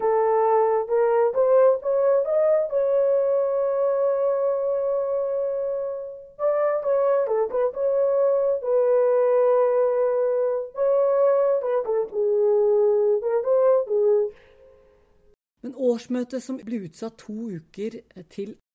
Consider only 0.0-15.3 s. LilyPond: \new Staff \with { instrumentName = "horn" } { \time 4/4 \tempo 4 = 134 a'2 ais'4 c''4 | cis''4 dis''4 cis''2~ | cis''1~ | cis''2~ cis''16 d''4 cis''8.~ |
cis''16 a'8 b'8 cis''2 b'8.~ | b'1 | cis''2 b'8 a'8 gis'4~ | gis'4. ais'8 c''4 gis'4 | }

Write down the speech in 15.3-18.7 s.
Men årsmøtet som ble utsatt to uker til